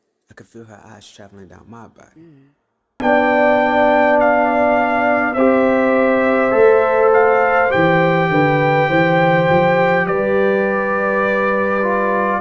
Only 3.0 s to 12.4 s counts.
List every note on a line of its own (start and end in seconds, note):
3.00 5.36 B3
3.00 5.35 D4
3.00 5.34 D5
3.00 4.19 G5
4.20 5.33 F5
5.33 6.52 C4
5.33 6.50 G4
5.33 8.28 C5
5.33 7.10 E5
6.50 7.70 A3
6.50 7.68 A4
7.13 7.71 F5
7.69 8.29 E3
7.69 11.81 G4
7.69 10.06 G5
8.29 8.87 D3
8.29 8.88 B4
8.88 9.48 E3
8.88 10.06 C5
9.49 10.06 F3
10.06 12.41 G3
10.06 12.41 B4
10.06 12.41 D5
11.82 12.41 F4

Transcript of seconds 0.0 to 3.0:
I could feel her eyes traveling down my body. Mm.